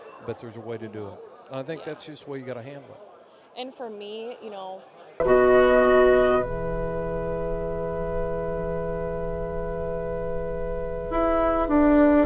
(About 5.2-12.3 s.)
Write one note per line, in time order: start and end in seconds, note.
5.20 6.42 B2
5.20 6.39 F#4
5.20 12.25 B4
5.20 6.43 D#5
6.39 11.10 E3
6.39 12.25 G#4
6.39 12.25 E5
11.10 11.68 E4
11.68 12.25 D4